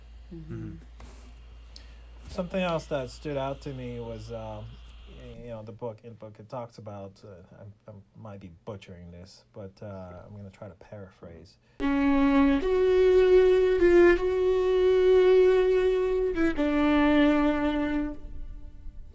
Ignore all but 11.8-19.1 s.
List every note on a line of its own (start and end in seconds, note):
11.80 12.59 C#4
12.62 13.79 F#4
13.79 14.17 F4
14.17 16.34 F#4
16.34 16.54 E4
16.56 18.14 D4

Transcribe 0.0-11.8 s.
Mm-hmm. Mm-hmm. Something else that stood out to me was, um, you know, the book. In the book, it talks about. Uh, I, I might be butchering this, but uh, I'm going to try to paraphrase.